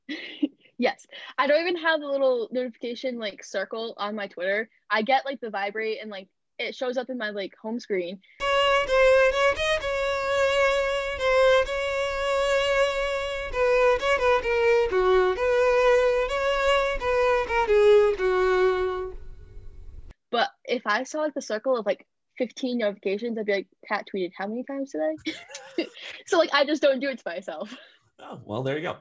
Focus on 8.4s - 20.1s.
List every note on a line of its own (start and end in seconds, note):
8.40 8.87 C#5
8.87 9.32 C5
9.32 9.55 C#5
9.56 9.79 D#5
9.81 11.18 C#5
11.18 11.65 C5
11.65 13.51 C#5
13.52 13.99 B4
13.99 14.18 C#5
14.18 14.41 B4
14.42 14.89 A#4
14.91 15.36 F#4
15.36 16.28 B4
16.28 16.98 C#5
17.00 17.46 B4
17.47 17.67 A#4
17.67 18.14 G#4
18.18 19.11 F#4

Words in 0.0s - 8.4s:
yes, I don't even have the little notification like circle on my Twitter. I get like the vibrate and like it shows up in my like home screen.